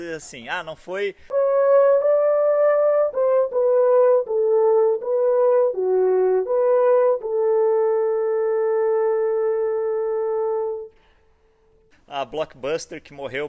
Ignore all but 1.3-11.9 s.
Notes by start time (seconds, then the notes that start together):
1.30 C#5
2.01 D5
3.13 C5
3.52 B4
4.26 A4
5.01 B4
5.73 F#4
6.45 B4
7.21 A4